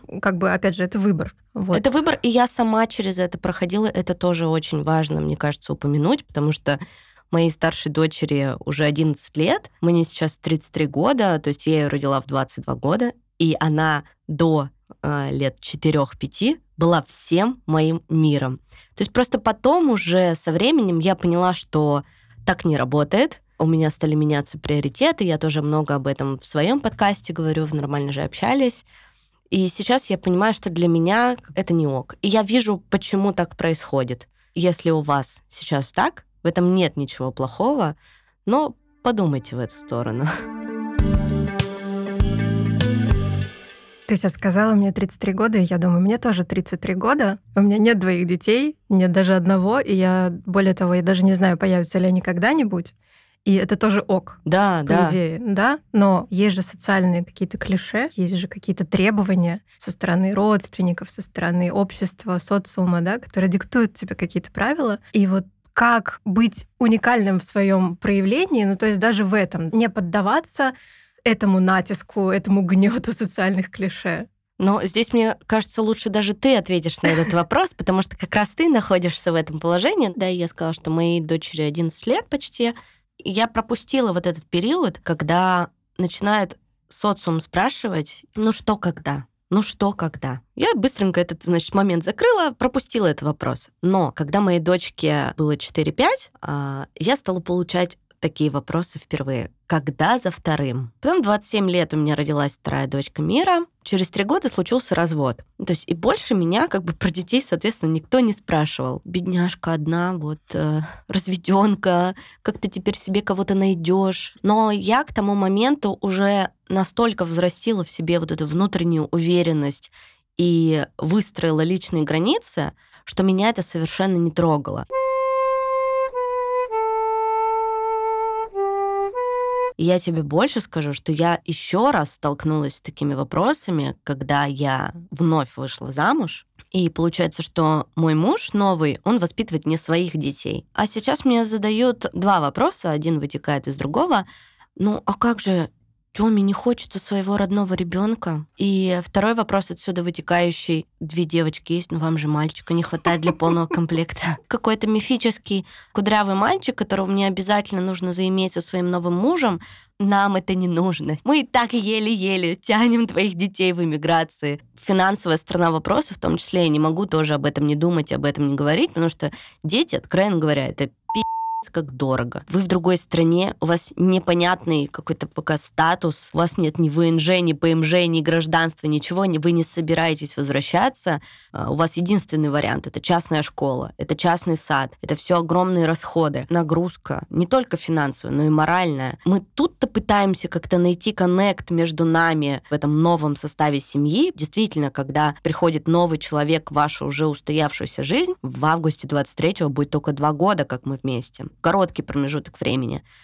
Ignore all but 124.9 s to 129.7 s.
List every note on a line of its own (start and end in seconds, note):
124.90 126.10 C5
126.12 126.68 B4
126.68 128.48 A4
128.50 129.10 G4
129.12 129.72 B4